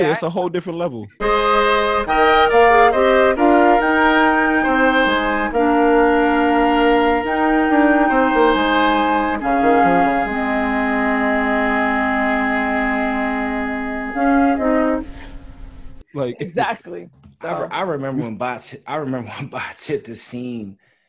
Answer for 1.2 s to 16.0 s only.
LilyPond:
<<
  \new Staff \with { instrumentName = "flute" } { \time 4/4 \tempo 4 = 139 dis''2 g''4 f''4 | dis''4 f''4 g''2~ | g''4 gis''4 f''2~ | f''2 g''2~ |
g''4 gis''2 f''4~ | f''4 dis''2.~ | dis''1~ | dis''2 f''4 dis''4 | }
  \new Staff \with { instrumentName = "oboe" } { \time 4/4 c''2 dis''4 d''4 | c''4 ais'2. | c''2 ais'2~ | ais'1 |
c''2. gis'4~ | gis'1~ | gis'1~ | gis'1 | }
  \new Staff \with { instrumentName = "clarinet" } { \time 4/4 gis'2 ais'4. gis'8 | g'4 f'4 dis'2~ | dis'2 d'2~ | d'2 dis'2~ |
dis'2. cis'4~ | cis'4 c'2.~ | c'1~ | c'2 cis'4 dis'4 | }
  \new Staff \with { instrumentName = "bassoon" } { \time 4/4 gis2 dis4 ais4 | c'4 d'4 dis'2 | c'4 gis4 ais2~ | ais2 dis'4 d'4 |
c'8 ais8 gis2 cis8 dis8 | f8 cis8 gis2.~ | gis1~ | gis2 cis'4 c'4 | }
>>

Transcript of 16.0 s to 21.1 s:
Like exactly. So I, re- I remember when bots. I remember when bots hit the scene.